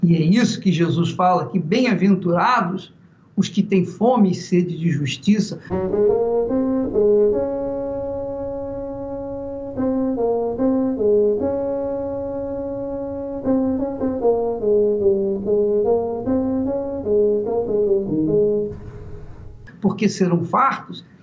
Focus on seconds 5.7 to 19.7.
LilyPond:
\new Staff \with { instrumentName = "tuba" } { \time 4/4 \tempo 4 = 148 fis8 gis8 ais4 c'4 gis4 | cis'1~ | cis'2 c'4 ais4 | c'4 gis4 cis'2~ |
cis'2. c'4 | cis'8 c'8 ais4 gis4 g4 | gis4 ais4 c'4 cis'4 | gis4 ais8 gis8 g8 dis8 gis4 | }